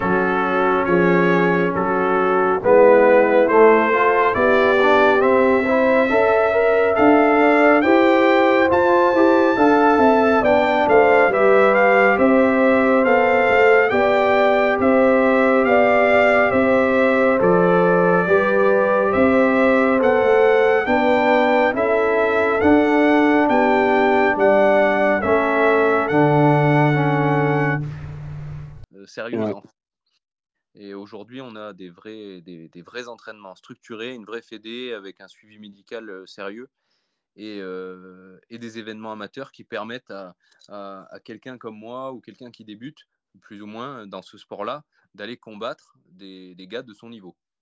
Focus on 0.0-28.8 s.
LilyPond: <<
  \new Staff \with { instrumentName = "trumpet" } { \time 4/4 \tempo 4 = 69 a'4 cis''4 a'4 b'4 | c''4 d''4 e''2 | f''4 g''4 a''2 | g''8 f''8 e''8 f''8 e''4 f''4 |
g''4 e''4 f''4 e''4 | d''2 e''4 fis''4 | g''4 e''4 fis''4 g''4 | fis''4 e''4 fis''2 | }
  \new Staff \with { instrumentName = "horn" } { \time 4/4 fis'4 gis'4 fis'4 e'4~ | e'8 a'8 g'4. c''8 e''4~ | e''8 d''8 c''2 f''8 e''8 | d''8 c''8 b'4 c''2 |
d''4 c''4 d''4 c''4~ | c''4 b'4 c''2 | b'4 a'2 g'4 | d''4 a'2. | }
  \new Staff \with { instrumentName = "trombone" } { \time 4/4 cis'2. b4 | a8 f'8 e'8 d'8 c'8 e'8 a'8 ais'8 | a'4 g'4 f'8 g'8 a'4 | d'4 g'2 a'4 |
g'1 | a'4 g'2 a'4 | d'4 e'4 d'2~ | d'4 cis'4 d'4 cis'4 | }
  \new Staff \with { instrumentName = "tuba" } { \time 4/4 fis4 f4 fis4 gis4 | a4 b4 c'4 cis'4 | d'4 e'4 f'8 e'8 d'8 c'8 | b8 a8 g4 c'4 b8 a8 |
b4 c'4 b4 c'4 | f4 g4 c'4 b16 a8. | b4 cis'4 d'4 b4 | g4 a4 d2 | }
>>